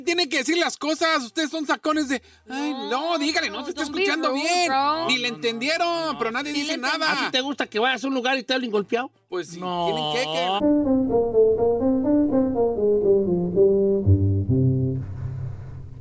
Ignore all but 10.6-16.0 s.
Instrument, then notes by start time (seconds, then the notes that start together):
tuba
10.60 D4
10.84 C4
11.10 A#3
11.32 A3
11.57 A#3
11.80 C4
12.04 D4
12.31 C4
12.55 A#3
12.76 G#3
13.03 G3
13.26 F3
13.55 G3
14.04 G2
14.48 C3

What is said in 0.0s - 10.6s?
tiene que decir las cosas, ustedes son sacones de... Ay, no, dígale, no se está escuchando rude, bien. bro. Ni le entendieron, pero nadie dice ¿A ti nada. te gusta que vayas a un lugar y te hablen golpeado? Pues sí, No, tienen que... que-